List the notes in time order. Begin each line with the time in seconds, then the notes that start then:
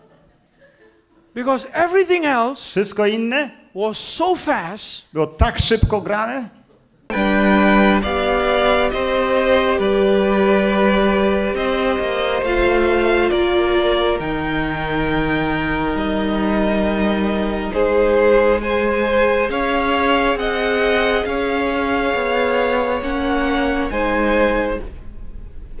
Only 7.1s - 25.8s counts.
7.10 G3 D4 B4 G5
8.02 B3 G4 D5 F5
8.90 C4 C5 D#5
9.78 G3 B4 D5
11.54 C4 C5 D#5
11.99 A#3
12.41 A3 F4 F5
13.29 A#3 A#4 D5
14.19 D#3 D#4 G5
15.94 G3 D#5
17.73 G#3 G#4 C5
18.61 G#4 C5 G#5
19.49 C#4 C#5 F5
20.35 C4 D#5 F#5
21.25 C#4 C#5 F5
22.13 B3
23.01 A#3 C#4 F#5
23.90 G#3 D#4 C5 G#5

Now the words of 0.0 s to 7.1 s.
Because everything else Wszystko inne was so fast było tak szybko grane